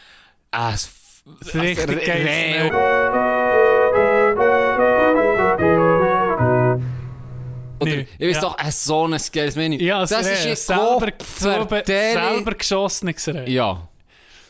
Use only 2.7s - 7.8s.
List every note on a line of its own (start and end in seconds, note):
2.70 3.12 A#3
2.70 3.92 F#4
2.70 3.10 C#5
2.70 3.11 F#5
3.10 3.52 B3
3.10 4.33 B4
3.10 3.93 D#5
3.52 3.92 A3
3.92 4.37 G#3
3.92 4.32 G#4
3.92 4.34 E5
4.35 4.75 A#3
4.35 5.14 F#4
4.35 4.74 C#5
4.35 4.78 F#5
4.74 4.96 B3
4.74 5.35 B4
4.74 5.14 D#5
4.97 5.18 D#4
5.14 5.35 G#3
5.14 5.35 E4
5.14 5.55 E5
5.35 5.56 F#3
5.35 5.58 F#4
5.35 5.59 A#4
5.57 5.97 E3
5.57 6.00 G#4
5.57 6.18 B4
5.57 5.77 D#5
5.77 6.37 C#5
5.97 6.38 F#3
5.97 6.29 F#4
6.18 6.39 A#4
6.29 6.37 E4
6.37 6.79 B2
6.37 6.78 D#4
6.37 6.81 F#4
6.37 6.78 B4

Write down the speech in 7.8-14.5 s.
oder, ich weiß doch, ein so ein geiles Menü. Ja, das ist Reh, ein selber, selber, geschossenes Reh. Ja.